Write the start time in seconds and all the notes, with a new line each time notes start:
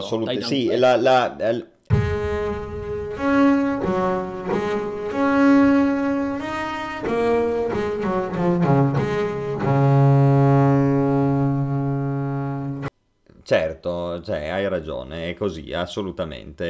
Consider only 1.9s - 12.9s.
1.91 G#3
3.17 C#4
3.84 F#3
4.51 G#3
5.12 C#4
6.40 D#4
7.06 A#3
7.73 G#3
8.03 F#3
8.36 F3
8.64 C#3
8.97 G#3
9.62 C#3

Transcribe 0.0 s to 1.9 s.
Assolutamente, sì, la, la,